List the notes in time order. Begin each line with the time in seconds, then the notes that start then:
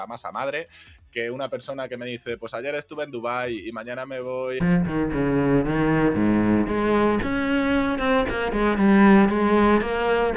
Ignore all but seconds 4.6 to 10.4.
4.60 F3
4.85 D#3
5.13 C#3
5.65 D#3
6.15 G#2
6.67 G#3
7.22 C#4
7.99 C4
8.29 A#3
8.52 G#3
8.77 G3
9.29 G#3
9.81 A#3